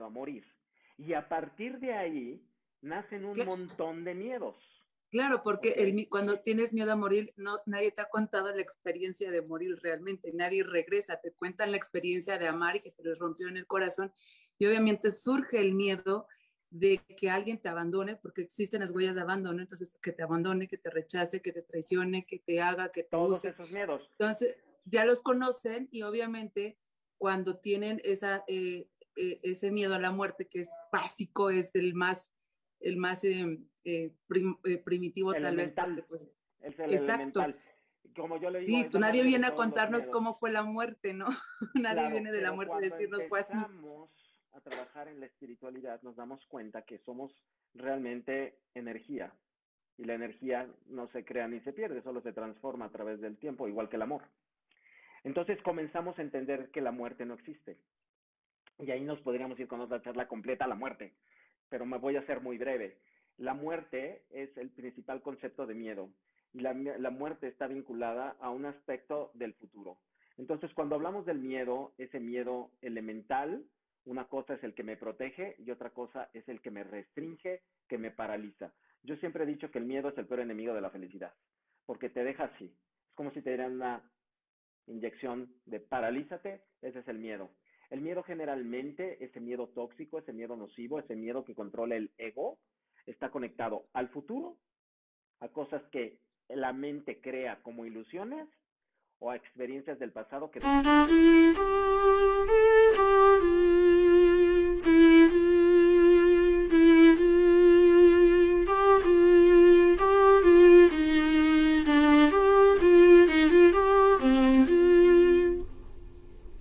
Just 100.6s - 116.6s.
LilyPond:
\new Staff \with { instrumentName = "viola" } { \time 4/4 \tempo 4 = 128 cis'8 d'8 e'4 g'2 | a'4 g'4 f'2~ | f'4 e'4 f'2~ | f'4 e'4 f'2~ |
f'4~ f'16 g'8. f'2 | g'4 f'4 dis'2 | d'4 g'4 f'4 dis'8 f'8 | g'4 c'4 f'2 | }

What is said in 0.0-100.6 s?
a morir. Y a partir de ahí nacen un montón de miedos. Claro, porque el, cuando tienes miedo a morir, no, nadie te ha contado la experiencia de morir realmente, nadie regresa, te cuentan la experiencia de amar y que te les rompió en el corazón. Y obviamente surge el miedo de que alguien te abandone, porque existen las huellas de abandono, entonces que te abandone, que te rechace, que te traicione, que te haga, que te Todos esos miedos. Entonces, ya los conocen y obviamente cuando tienen esa, eh, eh, ese miedo a la muerte, que es básico, es el más, el más eh, primitivo tal vez. pues, exacto. Como yo le digo, sí, pues nadie viene a contarnos cómo fue la muerte, ¿no? nadie viene de la muerte a decirnos fue así a trabajar en la espiritualidad, nos damos cuenta que somos realmente energía. Y la energía no se crea ni se pierde, solo se transforma a través del tiempo, igual que el amor. Entonces comenzamos a entender que la muerte no existe. Y ahí nos podríamos ir con otra charla completa a la muerte, pero me voy a hacer muy breve. La muerte es el principal concepto de miedo y la, la muerte está vinculada a un aspecto del futuro. Entonces, cuando hablamos del miedo, ese miedo elemental, una cosa es el que me protege y otra cosa es el que me restringe, que me paraliza. Yo siempre he dicho que el miedo es el peor enemigo de la felicidad, porque te deja así. Es como si te dieran una inyección de paralízate, ese es el miedo. El miedo generalmente, ese miedo tóxico, ese miedo nocivo, ese miedo que controla el ego, está conectado al futuro, a cosas que la mente crea como ilusiones o a experiencias del pasado que